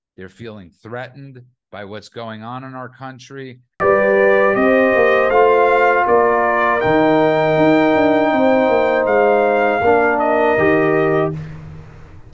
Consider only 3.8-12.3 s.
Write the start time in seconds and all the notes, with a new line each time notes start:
3.80 G3 G4 B4 D5
4.55 C4 C5 D#5
4.95 A#3
5.30 A3 F4 F5
6.06 A#3 A#4 D5
6.80 D#3 D#4 G5
7.57 D#4
7.95 D4
8.32 C4 C5
8.68 A#3
9.05 G#3 F5
9.81 A#3 D4 A#4
10.19 D#5
10.57 D#3 G4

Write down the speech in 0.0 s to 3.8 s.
They're feeling threatened by what's going on in our country,